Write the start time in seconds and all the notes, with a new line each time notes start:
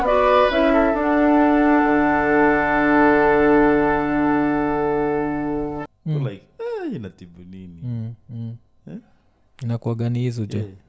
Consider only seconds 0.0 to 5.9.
0.00 B3 F#4 D5
0.07 B4
0.50 C#4 E4 E5
0.73 A4
0.93 D4 F#5
1.83 D3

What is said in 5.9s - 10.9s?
Mm. mm. like ah, inatibu nini mm, mm. Eh? inakuaga ni hizo jo Yeah.